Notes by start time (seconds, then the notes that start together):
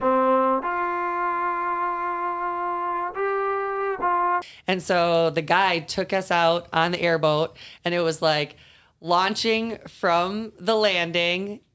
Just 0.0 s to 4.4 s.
0.00 C4
0.62 F4
3.14 G4
4.01 F4